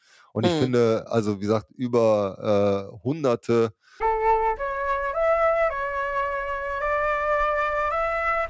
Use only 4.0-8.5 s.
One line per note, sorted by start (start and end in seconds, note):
4.00 4.56 A4
4.57 5.13 C#5
5.13 5.69 E5
5.69 6.80 C#5
6.80 7.90 D5
7.90 8.47 E5